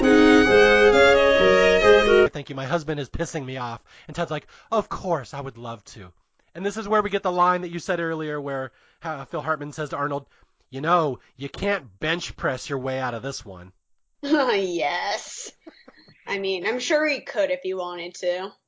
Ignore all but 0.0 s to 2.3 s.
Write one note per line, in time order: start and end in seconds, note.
0.00 0.45 C4
0.00 0.44 D#4
0.00 0.46 G#4
0.00 0.92 F#5
0.44 0.92 G#3
0.44 1.35 G#4
0.44 0.92 C5
0.92 1.38 C#4
0.92 1.82 C#5
0.92 1.14 F5
1.14 2.26 D#5
1.38 1.82 F#3
1.38 1.82 A#4
1.82 2.26 G#3
1.82 2.04 G#4
1.82 2.05 C5
2.06 2.26 F#4
2.06 2.26 A#4